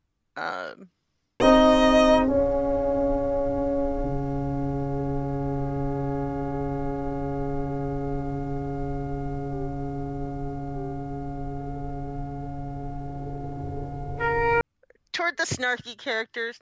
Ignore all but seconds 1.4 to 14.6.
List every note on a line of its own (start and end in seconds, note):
1.40 2.27 C4
1.40 2.27 D#4
1.40 14.19 G#4
1.40 2.27 D#5
2.27 14.61 C#4
2.27 4.02 C#4
2.27 14.61 F5
4.02 14.61 C#3
14.19 14.61 A#4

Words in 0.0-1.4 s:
um,